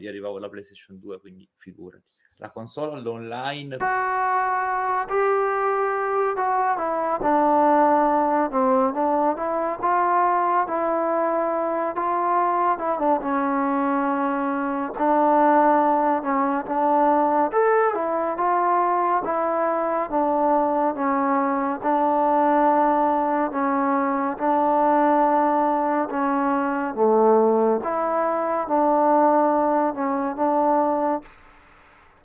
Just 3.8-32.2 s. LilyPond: \new Staff \with { instrumentName = "trombone" } { \time 4/4 \tempo 4 = 70 fis'4. g'4. fis'8 e'8 | d'4. c'8 d'8 e'8 f'4 | e'4. f'4 e'16 d'16 cis'4~ | cis'4 d'4. cis'8 d'4 |
a'8 e'8 f'4 e'4 d'4 | cis'4 d'2 cis'4 | d'2 cis'4 a4 | e'4 d'4. cis'8 d'4 | }